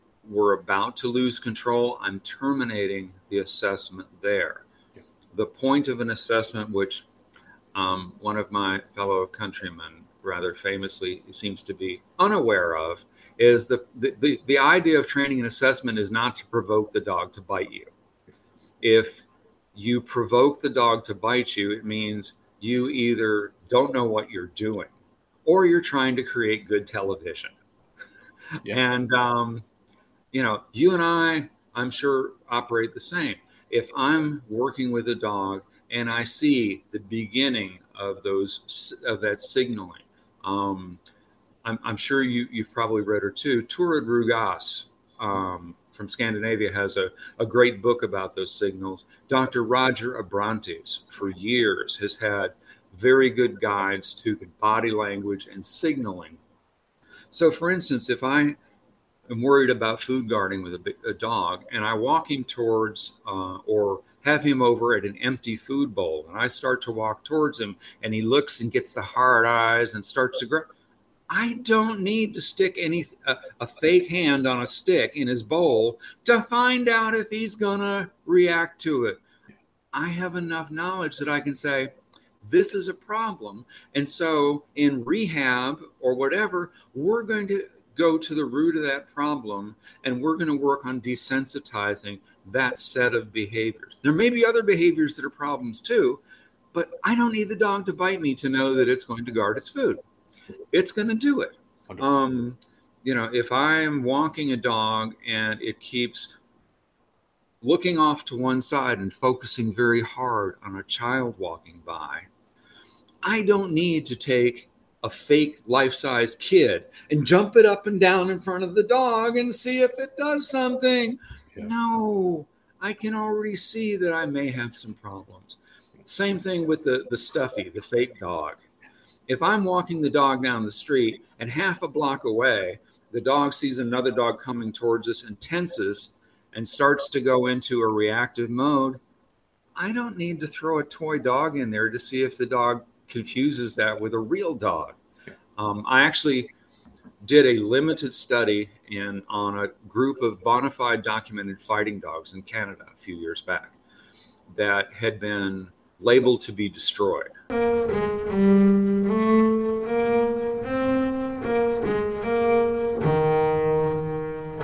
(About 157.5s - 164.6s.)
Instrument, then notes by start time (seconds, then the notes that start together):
double bass
157.50 A#3
157.92 G#3
158.30 G3
159.09 A3
159.86 A#3
160.64 C4
161.44 A#3
161.85 G#3
162.23 A#3
163.04 D#3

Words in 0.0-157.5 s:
we're about to lose control, I'm terminating the assessment there. The point of an assessment, which um, one of my fellow countrymen rather famously seems to be unaware of, is the, the, the idea of training and assessment is not to provoke the dog to bite you. If you provoke the dog to bite you, it means you either don't know what you're doing or you're trying to create good television. Yeah. and, um, you know, you and I, I'm sure, operate the same. If I'm working with a dog and I see the beginning of those of that signaling, um, I'm, I'm, sure you, you've probably read her too. Turid Rugaas um, from Scandinavia has a, a great book about those signals. Dr. Roger Abrantes, for years, has had very good guides to the body language and signaling. So, for instance, if I am worried about food guarding with a, a dog and I walk him towards uh, or have him over at an empty food bowl and I start to walk towards him and he looks and gets the hard eyes and starts to grow I don't need to stick any a, a, fake hand on a stick in his bowl to find out if he's gonna react to it. I have enough knowledge that I can say this is a problem, and so in rehab or whatever, we're going to go to the root of that problem and we're going to work on desensitizing that set of behaviors. There may be other behaviors that are problems too, but I don't need the dog to bite me to know that it's going to guard its food it's going to do it. Um, you know, if I'm walking a dog and it keeps looking off to one side and focusing very hard on a child walking by, I don't need to take a fake life size kid and jump it up and down in front of the dog and see if it does something. Yeah. No, I can already see that I may have some problems. Same thing with the, the stuffy, the fake dog if I'm walking the dog down the street and half a block away, the dog sees another dog coming towards us and tenses and starts to go into a reactive mode, I don't need to throw a toy dog in there to see if the dog confuses that with a real dog. Um, I actually did a limited study in on a group of bona fide documented fighting dogs in Canada a few years back that had been labeled to be destroyed